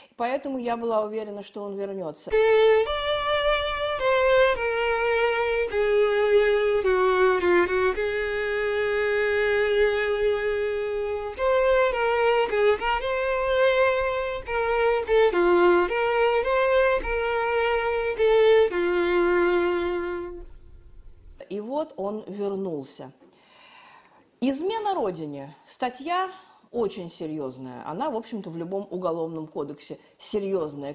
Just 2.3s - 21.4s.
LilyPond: \new Staff \with { instrumentName = "violin" } { \time 4/4 \tempo 4 = 106 a'4 d''2 c''4 | ais'2 gis'2 | fis'4 f'8 fis'8 gis'2~ | gis'1 |
c''4 ais'4 gis'8 ais'8 c''4~ | c''4. ais'4 a'8 f'4 | ais'4 c''4 ais'2 | a'4 f'2. | }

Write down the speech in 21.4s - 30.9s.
И вот он вернулся– Измена Родине. Статья очень серьезная. Она, в общем-то, в любом уголовном кодексе серьезная.